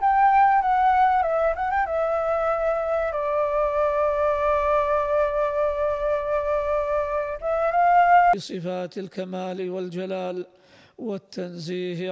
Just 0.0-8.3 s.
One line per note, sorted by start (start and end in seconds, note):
0.00 0.61 G5
0.61 1.22 F#5
1.22 1.54 E5
1.55 1.70 F#5
1.70 1.85 G5
1.85 3.12 E5
3.12 7.38 D5
7.41 7.71 E5
7.71 8.33 F5